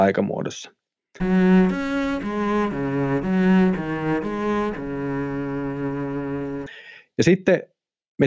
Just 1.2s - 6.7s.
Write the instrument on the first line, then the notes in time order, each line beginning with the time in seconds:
cello
1.20 F#3
1.69 C#4
2.22 G#3
2.71 C#3
3.22 F#3
3.76 D#3
4.22 G#3
4.77 C#3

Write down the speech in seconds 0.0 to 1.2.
aikamuodossa.